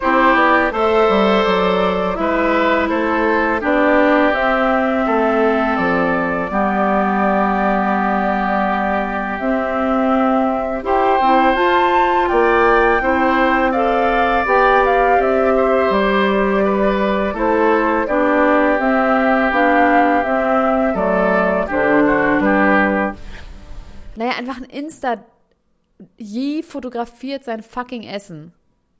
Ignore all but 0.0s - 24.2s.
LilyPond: <<
  \new Staff \with { instrumentName = "flute" } { \time 4/4 \tempo 4 = 83 c''8 d''8 e''4 d''4 e''4 | c''4 d''4 e''2 | d''1~ | d''4 e''2 g''4 |
a''4 g''2 f''4 | g''8 f''8 e''4 d''2 | c''4 d''4 e''4 f''4 | e''4 d''4 c''4 b'4 | }
  \new Staff \with { instrumentName = "oboe" } { \time 4/4 g'4 c''2 b'4 | a'4 g'2 a'4~ | a'4 g'2.~ | g'2. c''4~ |
c''4 d''4 c''4 d''4~ | d''4. c''4. b'4 | a'4 g'2.~ | g'4 a'4 g'8 fis'8 g'4 | }
  \new Staff \with { instrumentName = "clarinet" } { \time 4/4 e'4 a'2 e'4~ | e'4 d'4 c'2~ | c'4 b2.~ | b4 c'2 g'8 e'8 |
f'2 e'4 a'4 | g'1 | e'4 d'4 c'4 d'4 | c'4 a4 d'2 | }
  \new Staff \with { instrumentName = "bassoon" } { \time 4/4 c'8 b8 a8 g8 fis4 gis4 | a4 b4 c'4 a4 | f4 g2.~ | g4 c'2 e'8 c'8 |
f'4 ais4 c'2 | b4 c'4 g2 | a4 b4 c'4 b4 | c'4 fis4 d4 g4 | }
>>